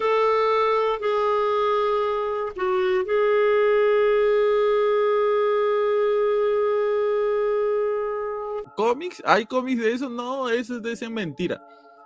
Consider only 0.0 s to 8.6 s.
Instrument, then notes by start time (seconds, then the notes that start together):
clarinet
0.00 A4
0.99 G#4
2.56 F#4
3.04 G#4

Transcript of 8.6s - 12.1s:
¿Cómics? ¿Hay cómics de eso? No, eso es de esa mentira.